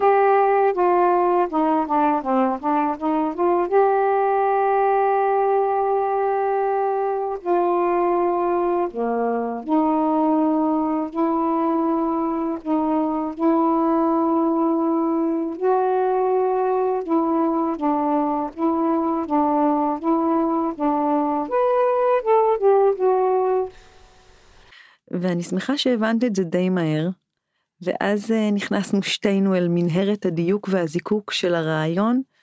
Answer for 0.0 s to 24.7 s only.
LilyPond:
\new Staff \with { instrumentName = "saxophone" } { \time 4/4 \tempo 4 = 81 g'4 f'4 dis'8 d'8 c'8 d'8 | dis'8 f'8 g'2.~ | g'2 f'2 | ais4 dis'2 e'4~ |
e'4 dis'4 e'2~ | e'4 fis'2 e'4 | d'4 e'4 d'4 e'4 | d'4 b'4 a'8 g'8 fis'4 | }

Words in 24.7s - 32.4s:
ואני שמחה שהבנת את זה די מהר, ואז אה, נכנסנו שתינו אל מנהרת הדיוק והזיקוק של הרעיון